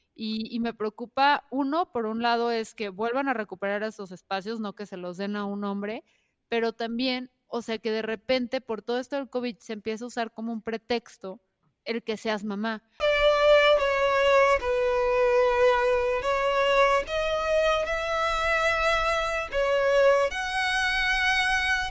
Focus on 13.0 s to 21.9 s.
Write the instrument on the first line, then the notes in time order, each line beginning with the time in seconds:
violin
13.00 D5
13.78 C#5
14.60 B4
16.22 C#5
17.07 D#5
17.85 E5
19.51 C#5
20.30 F#5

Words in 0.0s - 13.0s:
Y, y, me preocupa, uno, por un lado, es que vuelvan a recuperar esos espacios, no que se los den a un hombre, pero también, o sea, que de repente por todo esto del COVID se empieza a usar como un pretexto el que seas mamá.